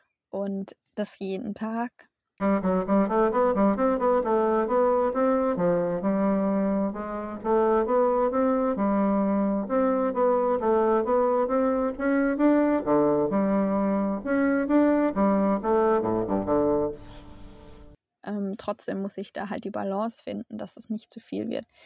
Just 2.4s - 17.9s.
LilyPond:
\new Staff \with { instrumentName = "bassoon" } { \time 4/4 \tempo 4 = 132 g8 fis8 g8 a8 b8 g8 c'8 b8 | a4 b4 c'4 f4 | g2 gis4 a4 | b4 c'4 g2 |
c'4 b4 a4 b4 | c'4 cis'4 d'4 d4 | g2 cis'4 d'4 | g4 a4 a,8 g,8 d4 | }